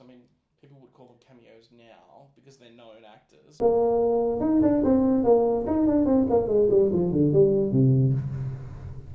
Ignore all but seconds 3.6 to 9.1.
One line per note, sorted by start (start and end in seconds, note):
3.60 4.40 A#3
4.40 4.61 D#4
4.62 4.83 D4
4.83 5.23 C4
5.23 5.65 A#3
5.66 5.86 D#4
5.86 6.05 D4
6.05 6.26 C4
6.30 6.47 A#3
6.47 6.68 G#3
6.70 6.90 G3
6.92 7.12 F3
7.12 7.32 D3
7.32 7.72 G3
7.72 8.13 C3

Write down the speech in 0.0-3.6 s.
I mean, people would call them cameos now because they're known actors.